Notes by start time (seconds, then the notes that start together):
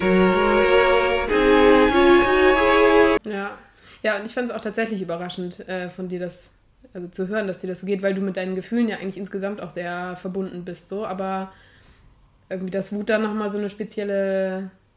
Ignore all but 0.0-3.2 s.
0.00 F#3 F#4 A#4 C#5
0.33 G#3
0.63 A#3
1.28 C4 D#4 G#4 G#5
1.89 C#4 F4 C#5
2.24 D#4 F#4
2.54 E4 G#4